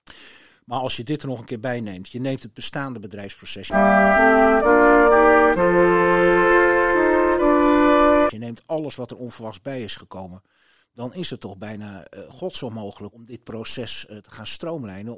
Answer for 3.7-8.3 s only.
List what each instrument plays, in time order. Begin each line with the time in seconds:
3.70 bassoon G3, clarinet A#3, oboe G4, flute E5
4.15 bassoon A3, clarinet C4
4.60 bassoon A#3, clarinet D4, oboe F4, flute D5
5.10 clarinet D#4, oboe G4
5.55 bassoon F3, clarinet F4, oboe A4, flute C5
6.48 bassoon F4
6.94 bassoon D#4
7.38 bassoon D4, oboe B4, flute D5